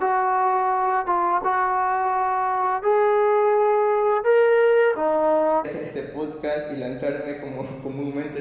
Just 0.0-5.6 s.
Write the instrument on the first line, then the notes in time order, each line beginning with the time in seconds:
trombone
0.00 F#4
1.06 F4
1.44 F#4
2.82 G#4
4.24 A#4
4.95 D#4